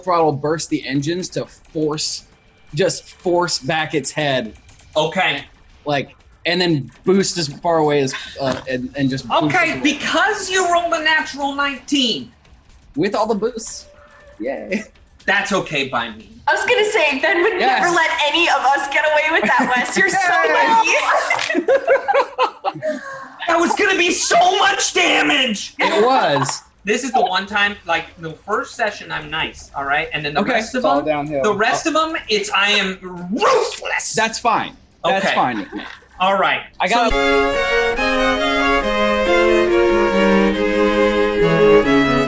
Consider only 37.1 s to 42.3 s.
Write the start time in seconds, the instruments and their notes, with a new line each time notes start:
37.10 cello C#4, viola G#4, violin C#5 F5
37.53 cello A#3, viola A#4, violin F#5
37.96 cello C4, viola G#4, violin D#5 G#5
38.17 violin F#5
38.38 cello C#4, violin F5
38.61 violin C#5
38.81 cello G#3, violin C5 D#5
39.25 cello A3, viola F4, violin F5
39.47 violin D#5
39.67 cello A#3, violin A#4 C#5
39.90 cello G#3
40.11 cello G3, viola D#4
40.52 cello G#3, violin G#4 C5
41.41 cello E3, viola G#3, violin C#5
41.62 cello D#3
41.83 cello C#3, viola C#4, violin E5
42.06 viola B3